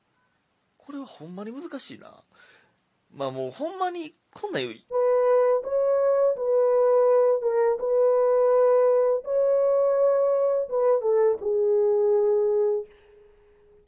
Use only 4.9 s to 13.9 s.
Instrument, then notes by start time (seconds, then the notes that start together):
horn
4.90 B4
5.63 C#5
6.36 B4
7.41 A#4
7.78 B4
9.24 C#5
10.69 B4
11.01 A4
11.41 G#4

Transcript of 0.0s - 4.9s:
これはほんまに難しいな。まあもうほんまにこんな、